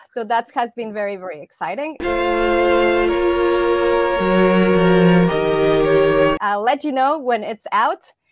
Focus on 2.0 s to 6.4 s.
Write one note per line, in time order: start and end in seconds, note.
2.00 3.12 A3
2.00 4.18 F4
2.00 3.07 C5
2.00 3.08 F5
3.07 4.19 A#3
3.07 6.34 A#4
3.07 5.26 C#5
4.19 4.73 F#3
4.19 5.26 F#4
4.74 5.28 F3
5.26 6.37 D#3
5.26 6.35 G4
5.26 5.82 D#5
5.84 6.37 C#5